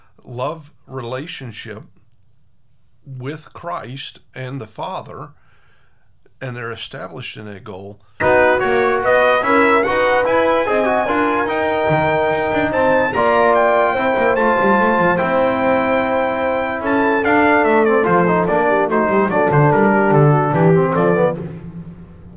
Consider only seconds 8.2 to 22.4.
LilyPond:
<<
  \new Staff \with { instrumentName = "trumpet" } { \time 4/4 \tempo 4 = 146 b'4 cis''4 dis''4 e''4 | fis''4 gis''2. | g''2. a''4 | ais''4 g''2 a''4~ |
a''4 g''2.~ | g''4 a''4 f''4 e''8 d''8 | c''4 d''4 c''4 d''8 c''8 | ais'4 a'4 g'4 d''4 | }
  \new Staff \with { instrumentName = "horn" } { \time 4/4 fis'2 b'4 ais'4 | b'2 dis''4 ais'4~ | ais'2. c''4 | d''2 c''2~ |
c''1~ | c''4 a'2.~ | a'4. g'8 fis'8 g'8 a'4~ | a'8 g'4 fis'8 g'4 a'4 | }
  \new Staff \with { instrumentName = "trombone" } { \time 4/4 dis'4 fis'2 e'4 | fis'4 e'4 gis'8 fis'8 f'4 | dis'1 | f'2 e'4 f'4~ |
f'4 e'2.~ | e'2 d'4. c'8 | f'8 dis'8 d'4 dis'4 d'4~ | d'2~ d'8 c'4 b8 | }
  \new Staff \with { instrumentName = "double bass" } { \time 4/4 b4 ais4 b4 cis'4 | dis'4 e'4 c'4 d'4 | dis'4 dis4 dis'8 d'8 c'4 | ais2 c'8 ais8 a8 g8 |
a8 f8 c'2.~ | c'4 cis'4 d'4 a4 | f4 ais4 a8 g8 fis8 d8 | g4 d4 e4 f4 | }
>>